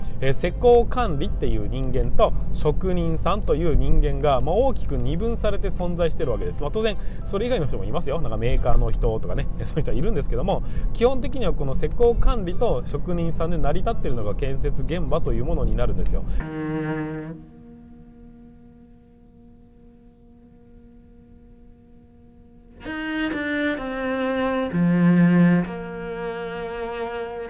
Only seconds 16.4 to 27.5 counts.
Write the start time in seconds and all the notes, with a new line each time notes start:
16.40 D#3
17.31 A#3
22.85 D#4
23.32 D4
23.77 C4
24.72 F3
25.65 A#3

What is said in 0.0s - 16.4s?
えー、施工管理っていう人間と職人さんという人間が、まあ、大きく二分されて存在してるわけです、まあ、当然それ以外の人もいますよ。なんかメーカーの人とかねそういう人はいるんですけども基本的にはこの施工管理と職人さんで成り立ってるのが建設現場というものになるんですよ。